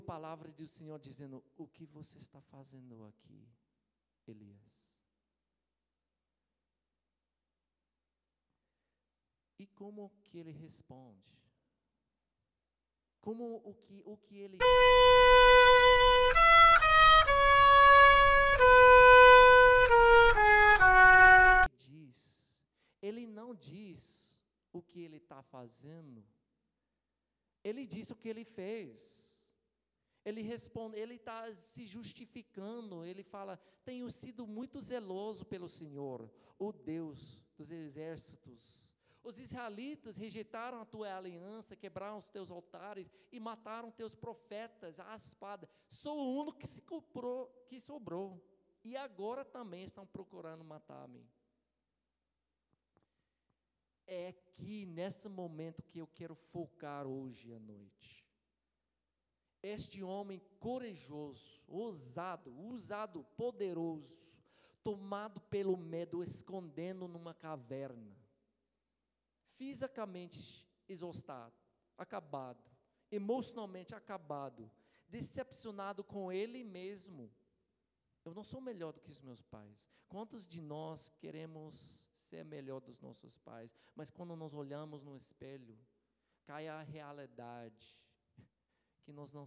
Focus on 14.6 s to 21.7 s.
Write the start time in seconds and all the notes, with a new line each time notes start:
14.60 B4
16.34 E5
16.80 D#5
17.26 C#5
18.59 B4
19.89 A#4
20.35 G#4
20.79 F#4